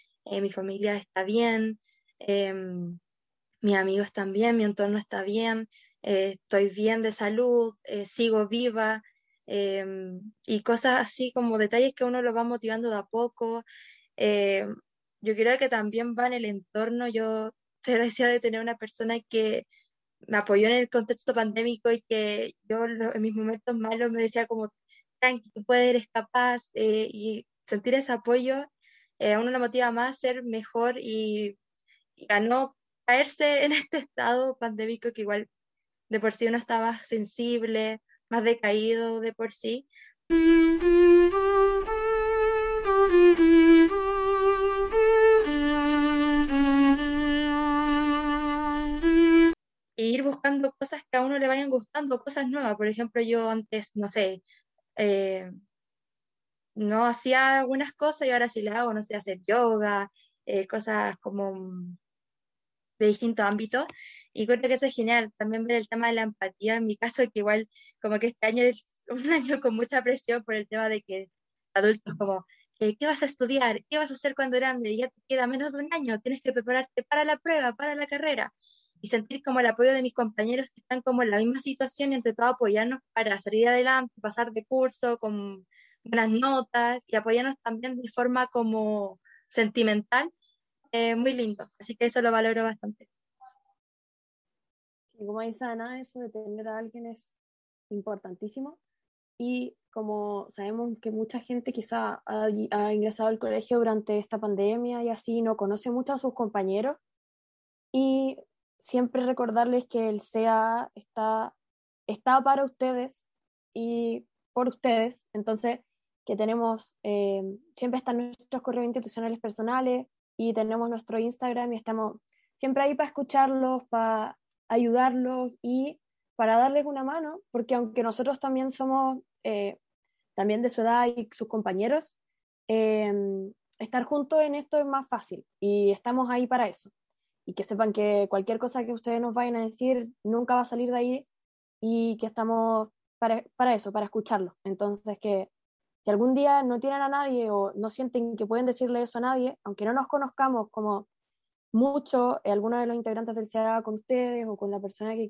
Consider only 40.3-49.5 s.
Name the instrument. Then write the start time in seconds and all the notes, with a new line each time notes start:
viola
40.30 E4
40.81 F4
41.31 G4
41.86 A4
42.84 G4
43.09 F4
43.37 E4
43.89 G4
44.92 A4
45.44 D4
46.48 C#4
46.96 D4
49.02 E4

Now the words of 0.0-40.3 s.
eh, mi familia está bien, em, mis amigos están bien, mi entorno está bien, eh, estoy bien de salud, eh, sigo viva, Em, y cosas así como detalles que uno lo va motivando de a poco. Em, yo creo que también va en el entorno. Yo estoy agradecida de tener una persona que me apoyó en el contexto pandémico y que yo en mis momentos malos me decía como, tranqui, tú puedes, eres capaz, eh, y sentir ese apoyo eh, a uno lo motiva más a ser mejor y, y a no caerse en este estado pandémico que igual de por sí uno estaba sensible, más decaído de por sí,